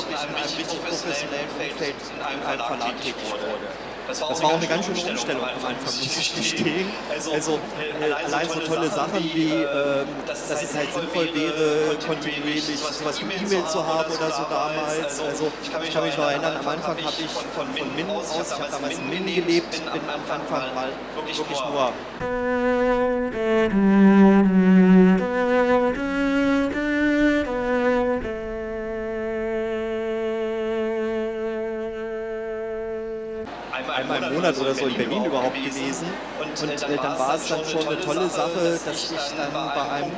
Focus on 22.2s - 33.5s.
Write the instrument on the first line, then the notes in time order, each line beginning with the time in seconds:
cello
22.20 B3
23.32 A3
23.71 G3
24.44 F#3
25.19 B3
25.95 C#4
26.73 D4
27.45 B3
28.22 A3